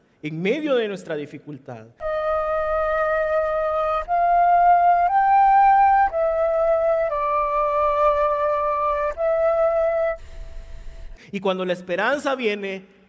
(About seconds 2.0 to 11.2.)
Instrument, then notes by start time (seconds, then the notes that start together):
flute
2.00 D#5
4.07 F5
5.08 G5
6.10 E5
7.10 D5
9.16 E5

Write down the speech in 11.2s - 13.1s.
Y cuando la esperanza viene,